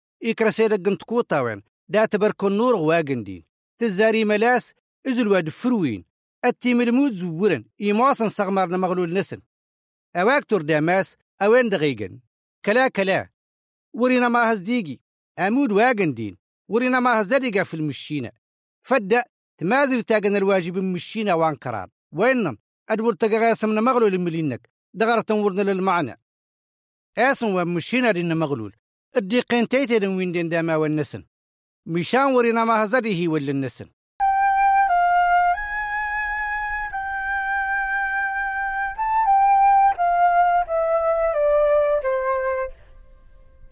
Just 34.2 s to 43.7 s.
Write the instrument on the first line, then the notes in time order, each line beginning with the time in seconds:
flute
34.20 G5
34.88 F5
35.53 G#5
36.91 G5
38.96 A5
39.25 G5
39.96 F5
40.66 E5
41.33 D5
42.02 C5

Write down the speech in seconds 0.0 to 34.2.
إكرسيدا قنت كوتاوين دا تبركو النور واقندين تزاري ملاس إزل واد فروين. التيم المود زورن. إيماسن صغمرنا مغلول نسن. أواكتور داماس أوين دغيقن كلا كلا. ورينا ما هزديقي. أمود واقندين ورينا ما هزديقا في المشينا فدأ تمازر تاقن الواجب مشينا وانكران وينن أدور تقاسمنا مغلول ملينك دغرتن ورنا للمعنى. اسم ومشينا دين مغلول الديقين تيتي وين دين داما والنسن. مشان ورنا ما هزده ولا النسن.